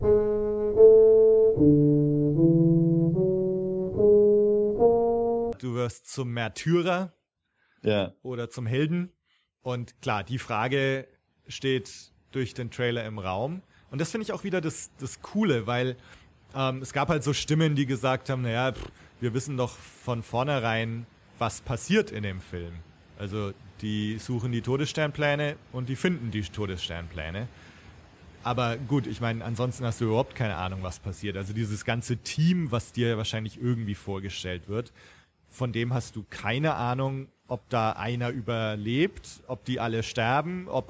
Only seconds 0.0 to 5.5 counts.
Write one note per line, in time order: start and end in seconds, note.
0.01 0.75 G#3
0.75 1.54 A3
1.56 2.35 D3
2.35 3.13 E3
3.13 3.92 F#3
3.96 4.75 G#3
4.78 5.53 A#3